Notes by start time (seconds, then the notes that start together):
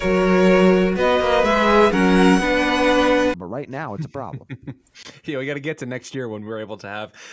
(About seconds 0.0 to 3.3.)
0.00 F#3 F#4 A#4 C#5
0.95 B3 B4 D#5
1.20 A#3
1.43 G#3 G#4 E5
1.91 F#3 C#4 A#4 F#5
2.38 B3 D4 B4